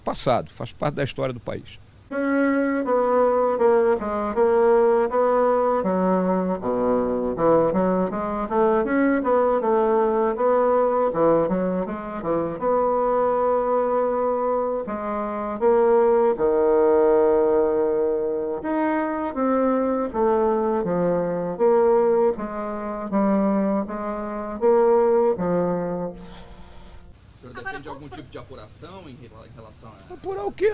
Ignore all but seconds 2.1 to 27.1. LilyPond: \new Staff \with { instrumentName = "bassoon" } { \time 4/4 \tempo 4 = 80 cis'4 b4 ais8 gis8 ais4 | b4 fis4 b,4 e8 fis8 | gis8 a8 cis'8 b8 a4 b4 | e8 fis8 gis8 e8 b2~ |
b4 gis4 ais4 dis4~ | dis2 dis'4 c'4 | a4 f4 ais4 gis4 | g4 gis4 ais4 f4 | }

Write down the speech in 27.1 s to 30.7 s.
senhor Agora, defende algum tipo de apuração em relação a. Apurar o quê?